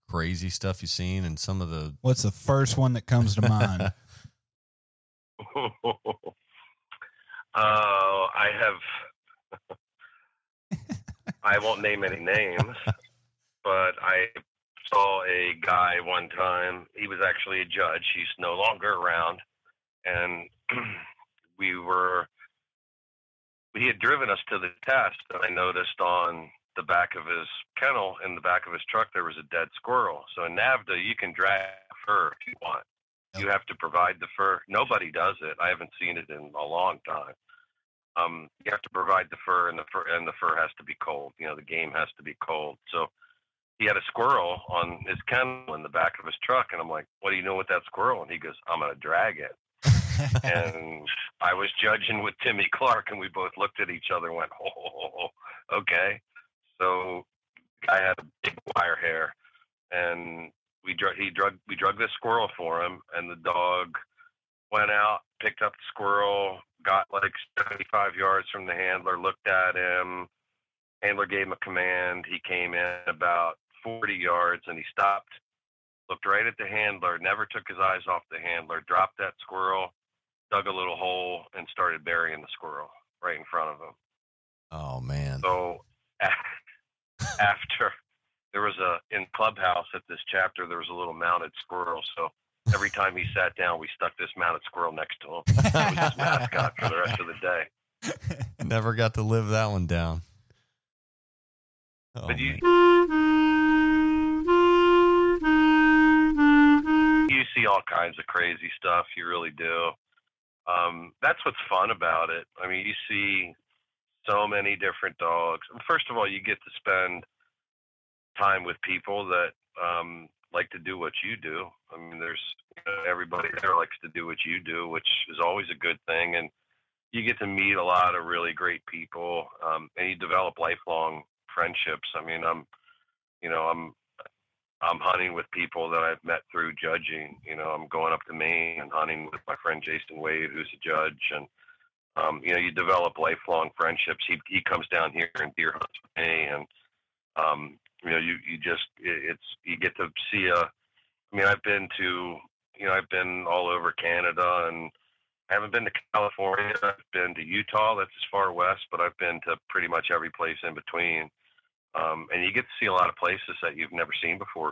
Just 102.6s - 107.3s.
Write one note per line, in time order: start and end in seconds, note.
102.62 103.06 F4
103.06 104.45 D#4
104.45 105.38 F4
105.41 106.34 D#4
106.34 106.81 D4
106.82 107.29 D#4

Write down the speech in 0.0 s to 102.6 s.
crazy stuff you've seen and some of the What's the first one that comes to mind? uh, I have. I won't name any names, but I saw a guy one time. He was actually a judge. He's no longer around, and we were. He had driven us to the test, and I noticed on the back of his kennel, in the back of his truck, there was a dead squirrel. So in NAVHDA, you can drag fur if you want. You have to provide the fur. Nobody does it. I haven't seen it in a long time. Um, you have to provide the fur, and the fur and the fur has to be cold. You know, the game has to be cold. So he had a squirrel on his kennel in the back of his truck, and I'm like, "What do you know with that squirrel?" And he goes, "I'm gonna drag it." and I was judging with Timmy Clark, and we both looked at each other and went, "Oh, okay." So I had a big wire hair, and we drug he drug we drug this squirrel for him, and the dog went out, picked up the squirrel, got like 75 yards from the handler, looked at him. Handler gave him a command. He came in about 40 yards and he stopped, looked right at the handler, never took his eyes off the handler, dropped that squirrel, dug a little hole, and started burying the squirrel right in front of him. Oh man. So after there was a in clubhouse at this chapter there was a little mounted squirrel so every time he sat down we stuck this mounted squirrel next to him. That was his mascot for the rest of the day. Never got to live that one down. Oh, but you, man.